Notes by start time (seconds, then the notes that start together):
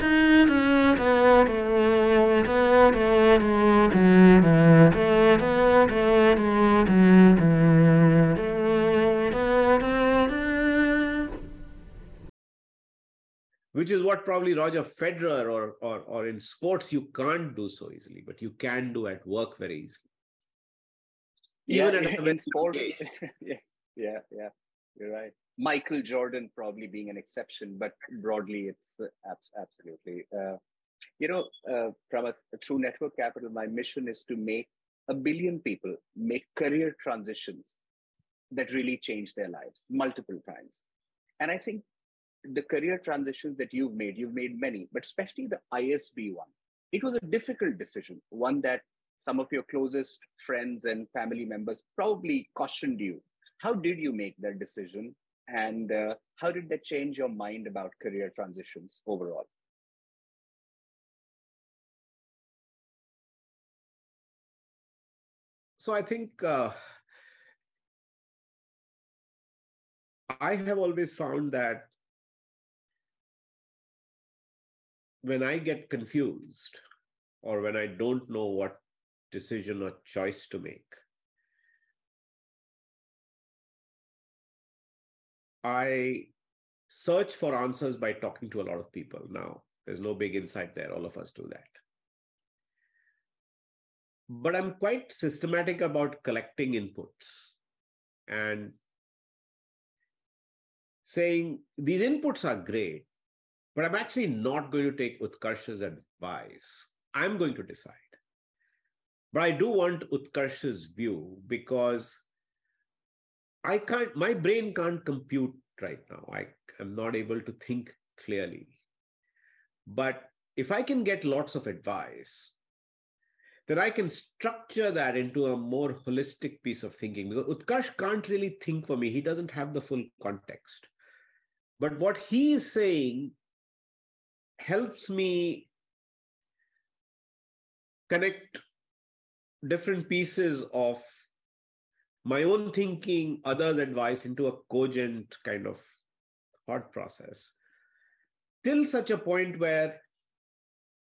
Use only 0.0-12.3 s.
0.00 D#4
0.48 C#4
0.97 B3
1.46 A3
2.45 B3
2.93 A3
3.40 G#3
3.93 F#3
4.42 E3
4.94 A3
5.39 B3
5.89 A3
6.37 G#3
6.88 F#3
7.39 E3
8.36 A3
9.32 B3
9.80 C4
10.29 D4